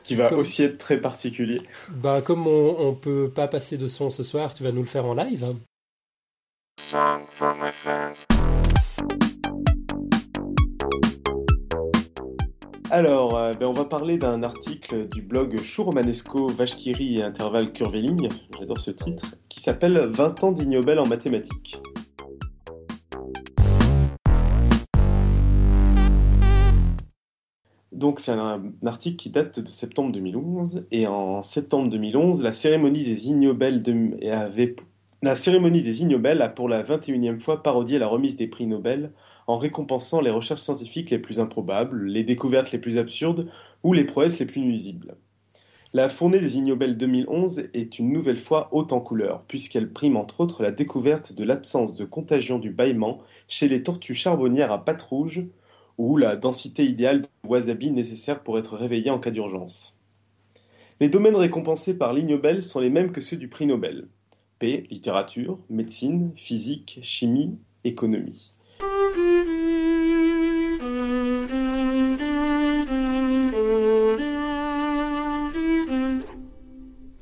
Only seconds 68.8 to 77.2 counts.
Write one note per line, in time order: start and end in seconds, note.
68.80 69.14 G4
69.15 69.45 F4
69.45 70.79 E4
70.79 71.47 B3
71.49 72.16 C4
72.19 72.86 D4
72.86 73.52 C4
73.52 74.17 A3
74.17 75.52 D4
75.54 75.87 E4
75.87 76.20 C4